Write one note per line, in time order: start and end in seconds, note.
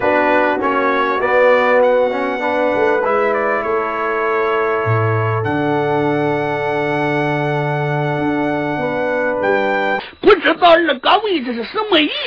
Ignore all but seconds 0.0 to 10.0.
0.00 0.60 B3
0.00 0.59 D4
0.00 2.40 F#4
0.00 0.60 B4
0.59 1.21 A#3
0.59 1.19 C#4
0.59 1.20 C#5
1.20 2.10 B3
1.20 2.73 B3
1.20 1.81 D5
1.82 3.03 F#5
2.10 2.39 C#4
2.39 2.99 D4
2.39 3.61 B4
2.74 3.05 A3
3.04 3.64 G#3
3.04 5.43 E4
3.04 3.33 E5
3.33 3.62 D5
3.62 4.84 A3
3.62 8.79 A4
3.62 5.44 C#5
4.84 5.45 A2
5.43 8.18 D3
5.43 9.97 D4
5.43 9.37 F#5
8.18 8.77 D4
8.77 9.37 B3
8.77 9.99 B4
9.41 9.99 G3
9.41 9.99 G5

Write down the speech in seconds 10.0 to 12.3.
不知道二哥问这是什么意